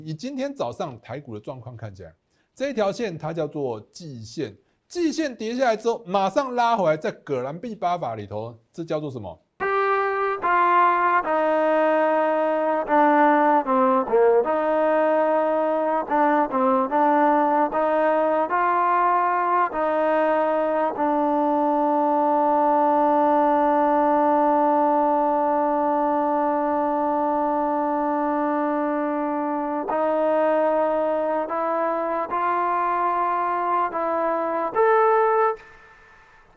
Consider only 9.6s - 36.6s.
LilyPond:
\new Staff \with { instrumentName = "trombone" } { \time 4/4 \tempo 4 = 74 g'4 f'4 dis'2 | d'4 c'8 ais8 dis'2 | d'8 c'8 d'4 dis'4 f'4~ | f'8 dis'4. d'2~ |
d'1~ | d'1~ | d'4 dis'2 e'4 | f'2 e'4 a'4 | }